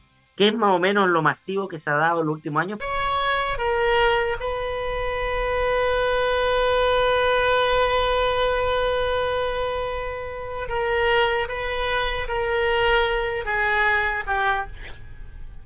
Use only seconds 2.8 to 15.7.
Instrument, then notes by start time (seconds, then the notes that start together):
oboe
2.80 C#5
3.58 A#4
4.39 B4
10.68 A#4
11.48 B4
12.27 A#4
13.45 G#4
14.27 G4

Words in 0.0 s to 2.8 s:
que es más o menos lo masivo que se ha dado en los últimos años,